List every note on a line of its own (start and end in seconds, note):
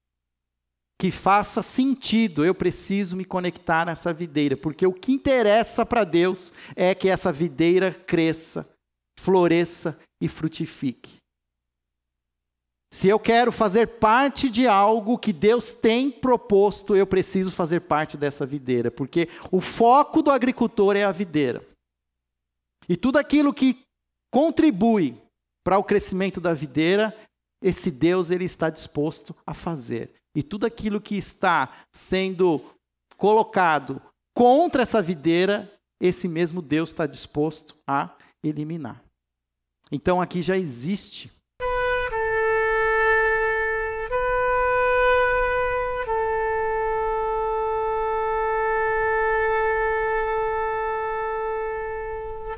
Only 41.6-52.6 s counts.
41.60 42.10 B4
42.11 44.10 A4
44.10 46.06 B4
46.06 52.56 A4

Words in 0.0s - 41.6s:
que faça sentido, eu preciso me conectar nessa videira, porque o que interessa para Deus é que essa videira cresça, floresça e frutifique. Se eu quero fazer parte de algo que Deus tem proposto, eu preciso fazer parte dessa videira, porque o foco do agricultor é a videira. E tudo aquilo que contribui para o crescimento da videira, esse Deus ele está disposto a fazer. E tudo aquilo que está sendo colocado contra essa videira, esse mesmo Deus está disposto a eliminar. Então aqui já existe